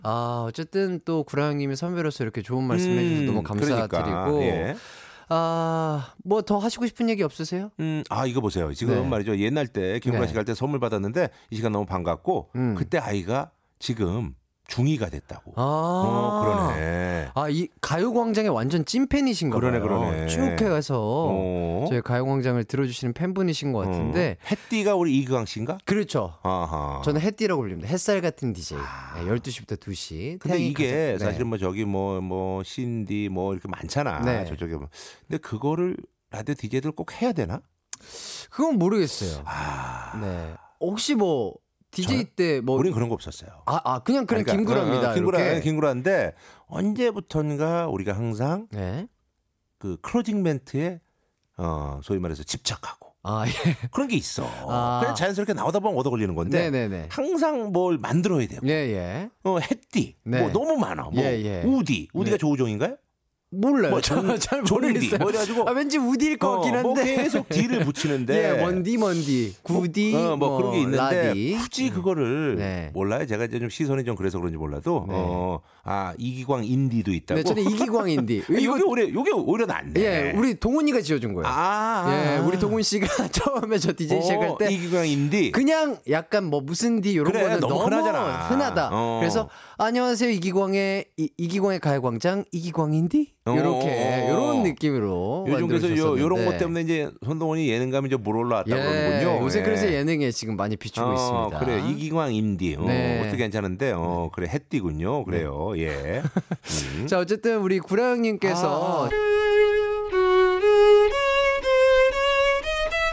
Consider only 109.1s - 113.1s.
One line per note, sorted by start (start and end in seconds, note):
109.10 110.10 G#4
110.11 110.60 F#4
110.60 111.11 G#4
111.11 111.61 C#5
111.63 112.11 C5
112.11 112.62 C#5
112.63 112.88 D#5
112.91 113.13 E5